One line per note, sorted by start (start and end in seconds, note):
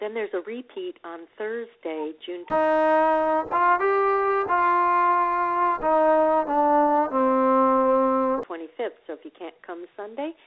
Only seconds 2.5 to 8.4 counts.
2.50 3.46 D#4
3.52 3.79 F4
3.79 4.45 G4
4.48 5.80 F4
5.81 6.46 D#4
6.46 7.10 D4
7.10 8.42 C4